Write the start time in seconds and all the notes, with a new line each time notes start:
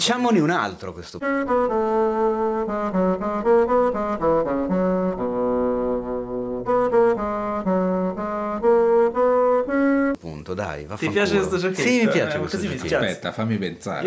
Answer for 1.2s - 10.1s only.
1.21 C#4
1.46 B3
1.68 A3
2.66 G#3
2.92 F#3
3.20 G#3
3.43 A#3
3.66 B3
3.93 G#3
4.19 E3
4.44 C#3
4.68 F#3
5.16 B2
6.65 B3
6.90 A#3
7.16 G#3
7.64 F#3
8.16 G#3
8.61 A#3
9.13 B3
9.67 C#4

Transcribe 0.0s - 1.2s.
diciamone un altro a questo